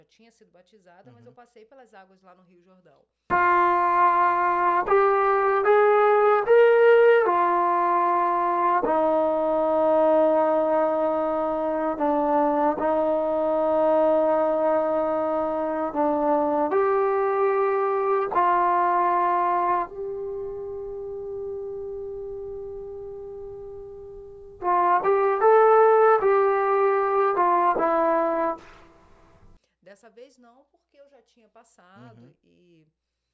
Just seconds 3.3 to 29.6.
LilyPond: \new Staff \with { instrumentName = "trombone" } { \time 4/4 \tempo 4 = 76 f'2 g'4 gis'4 | ais'4 f'2 dis'4~ | dis'2. d'4 | dis'1 |
d'4 g'2 f'4~ | f'4 g'2.~ | g'2. f'8 g'8 | a'4 g'4. f'8 e'4 | }